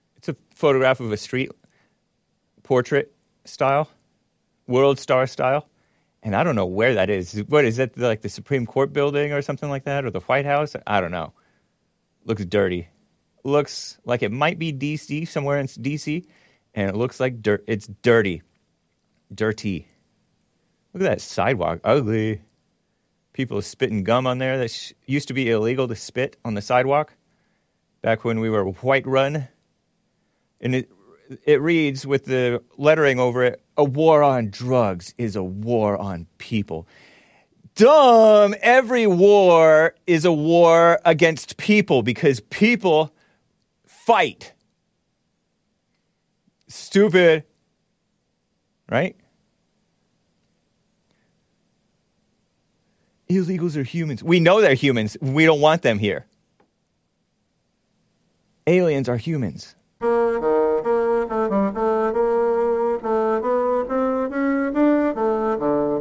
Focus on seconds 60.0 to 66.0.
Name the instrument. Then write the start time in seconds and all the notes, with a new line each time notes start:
bassoon
60.01 A#3
60.40 D#3
60.83 A#3
61.29 A3
61.49 G3
61.74 A3
62.12 A#3
63.02 A3
63.41 B3
63.88 C4
64.29 C#4
64.73 D4
65.14 A3
65.58 D3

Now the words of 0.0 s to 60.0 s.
It's a photograph of a street portrait style world star style. And I don't know where that is. What is that like the Supreme Court building or something like that or the White House? I don't know. Looks dirty. Looks like it might be DC, somewhere in DC, and it looks like dirt. It's dirty. Dirty. Look at that sidewalk. Ugly. People spitting gum on there. That sh- used to be illegal to spit on the sidewalk back when we were white run. And it it reads with the lettering over it a war on drugs is a war on people. Dumb! Every war is a war against people because people fight. Stupid. Right? Illegals are humans. We know they're humans. We don't want them here. Aliens are humans.